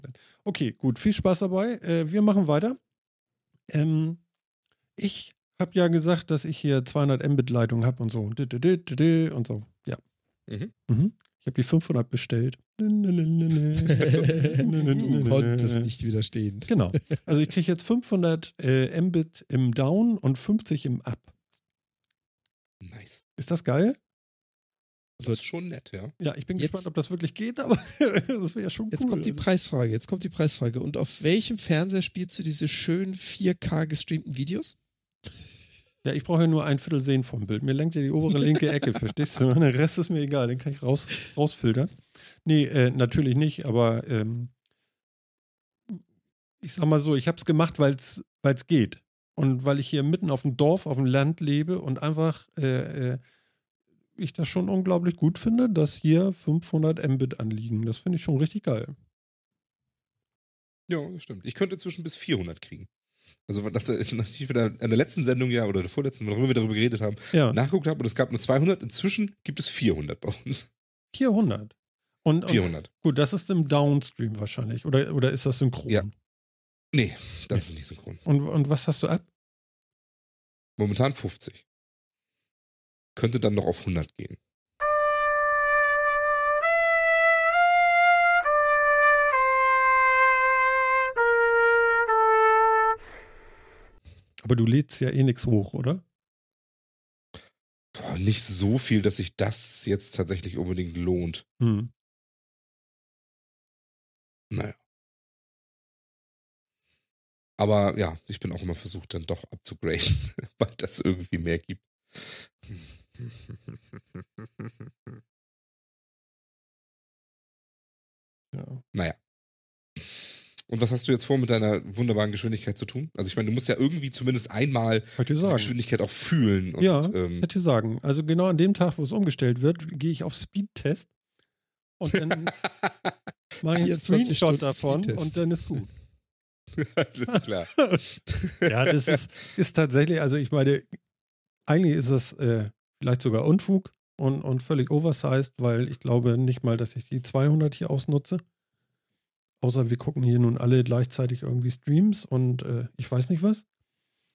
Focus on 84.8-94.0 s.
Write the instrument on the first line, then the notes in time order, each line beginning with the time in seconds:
trumpet
84.80 D5
86.61 E5
87.51 F5
88.44 D5
89.32 C5
91.16 A#4
92.07 A4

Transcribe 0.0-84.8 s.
Dann. Okay, gut. Viel Spaß dabei. Äh, wir machen weiter. Ähm, ich habe ja gesagt, dass ich hier 200 Mbit-Leitung habe und so. Und so. Ja. Mhm. Mhm. Ich habe die 500 bestellt. du konntest nicht widerstehen. Genau. Also ich kriege jetzt 500 äh, Mbit im Down und 50 im Up. Nice. Ist das geil? Das ist schon nett, ja. Ja, ich bin Jetzt- gespannt, ob das wirklich geht, aber das wäre schon cool. Jetzt kommt die Also, Preisfrage. Jetzt kommt die Preisfrage. Und auf welchem Fernseher spielst du diese schönen 4K gestreamten Videos? Ja, ich brauche ja nur ein Viertel sehen vom Bild. Mir lenkt ja die obere linke Ecke, verstehst du? Der Rest ist mir egal, den kann ich raus, rausfiltern. Nee, äh, natürlich nicht, aber ähm, ich sag mal so, ich habe es gemacht, weil es geht. Und weil ich hier mitten auf dem Dorf, auf dem Land lebe und einfach äh, äh, ich das schon unglaublich gut finde, dass hier 500 Mbit anliegen. Das finde ich schon richtig geil. Ja, das stimmt. Ich könnte inzwischen bis 400 kriegen. Also, nach der, nachdem der, in der letzten Sendung ja oder der vorletzten, worüber wir darüber geredet haben, Ja, nachgeguckt habe und es gab nur 200. Inzwischen gibt es 400 bei uns. 400. Und, und 400. gut, das ist im Downstream wahrscheinlich. Oder, oder ist das synchron? Ja. Nee, das ist nicht synchron. Und, und was hast du ab? Momentan 50. Könnte dann noch auf 100 gehen.